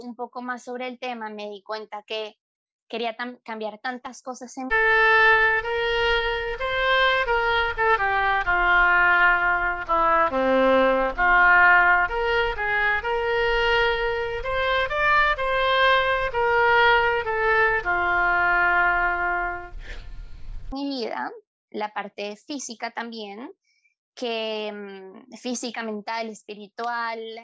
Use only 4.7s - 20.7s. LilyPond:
\new Staff \with { instrumentName = "oboe" } { \time 4/4 \tempo 4 = 128 a'2 ais'2 | c''4. ais'4 a'8 g'4 | f'2. e'4 | c'4.~ c'16 f'2 ais'16~ |
ais'8. gis'4 ais'2~ ais'16~ | ais'8. c''4 d''4 c''4~ c''16~ | c''8. ais'2 a'4~ a'16 | f'1 | }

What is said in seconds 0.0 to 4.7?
un poco más sobre el tema, me di cuenta que quería cambiar tantas cosas en